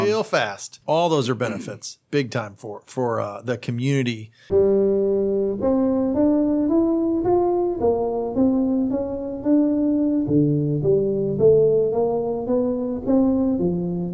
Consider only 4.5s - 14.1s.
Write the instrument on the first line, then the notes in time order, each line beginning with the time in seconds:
tuba
4.50 G3
5.60 C4
6.14 D4
6.68 E4
7.24 F4
7.80 A#3
8.35 C4
8.90 C#4
9.43 D4
10.27 D3
10.83 G3
11.38 A3
11.92 A#3
12.47 B3
13.06 C4
13.58 F3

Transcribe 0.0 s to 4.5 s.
real fast. All those are benefits, big time for for uh, the community